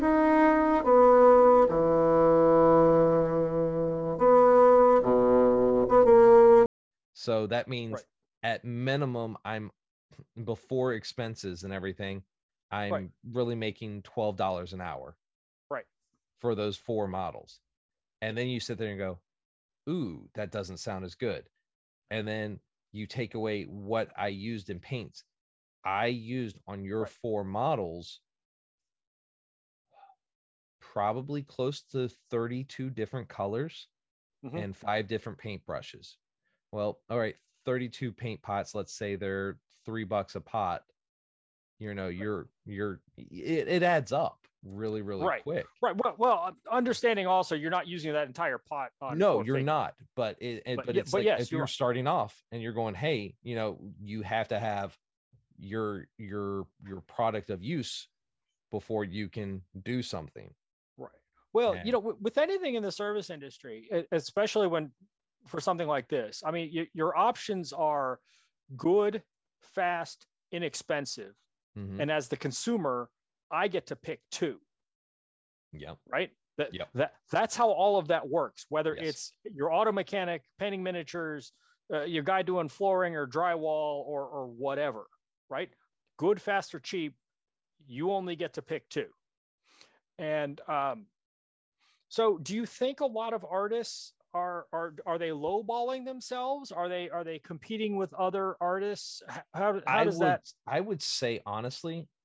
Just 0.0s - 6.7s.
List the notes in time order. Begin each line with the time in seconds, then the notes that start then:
0.00 D#4
0.84 B3
1.69 E3
4.17 B3
5.02 B2
5.88 B3
6.05 A#3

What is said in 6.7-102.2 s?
so that means Right. at minimum i'm before expenses and everything i'm Right. really making $12 an hour Right. for those four models and then you sit there and go ooh that doesn't sound as good and then you take away what i used in paints i used on your four models probably close to 32 different colors Mhm. and five different paint brushes. Well, all right, 32 paint pots, let's say they're 3 bucks a pot. You know, you're you're it, it adds up really really Right. quick. Right. Well, well, understanding also you're not using that entire pot on. No, you're figures. not, but it, it But but, it's but like yes, if you're you're starting off and you're going, "Hey, you know, you have to have your your your product of use before you can do something." Well, Yeah. you know, with, with anything in the service industry, especially when for something like this, I mean, y- your options are good, fast, inexpensive, Mhm. and as the consumer, I get to pick two. Yeah. Right. That, Yep. that that's how all of that works. Whether Yes. it's your auto mechanic painting miniatures, uh, your guy doing flooring or drywall or or whatever. Right. Good, fast, or cheap. You only get to pick two. And um, so, do you think a lot of artists are are are they lowballing themselves? Are they are they competing with other artists? How, how I does would that? I would say honestly,